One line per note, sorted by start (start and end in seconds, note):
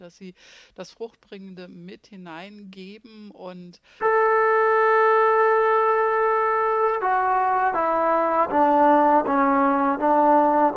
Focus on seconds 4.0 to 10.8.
4.01 7.01 A4
7.01 7.74 F#4
7.74 8.49 E4
8.50 9.25 D4
9.26 9.98 C#4
9.98 10.73 D4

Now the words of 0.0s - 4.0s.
dass sie das Fruchtbringende mit hineingeben und